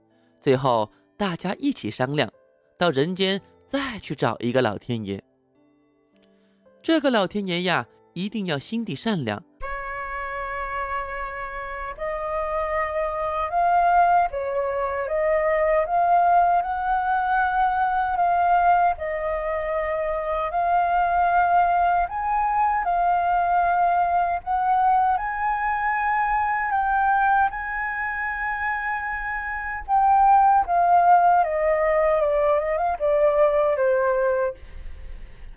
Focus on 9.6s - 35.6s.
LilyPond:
\new Staff \with { instrumentName = "flute" } { \time 4/4 \tempo 4 = 77 cis''2. dis''4~ | dis''4 f''4 cis''4 dis''4 | f''4 fis''2 f''4 | dis''2 f''2 |
gis''4 f''2 fis''4 | gis''2 g''4 gis''4~ | gis''2 g''4 f''4 | dis''4 d''8 dis''16 f''16 d''4 c''4 | }